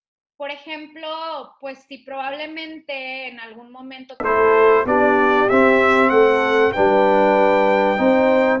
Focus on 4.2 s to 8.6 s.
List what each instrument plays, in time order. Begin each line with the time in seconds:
4.20 tuba A3, trombone E4, horn A4, trumpet C5
4.85 tuba B3, trombone D4, horn G4, trumpet D5
5.49 tuba C4, trombone C4, trumpet E5
6.09 tuba A3, horn A4, trumpet F#5
6.72 tuba G3, trombone D4, horn B4, trumpet G5
7.97 tuba C4, trombone D#4, horn C5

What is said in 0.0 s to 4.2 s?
Por ejemplo, pues si probablemente en algún momento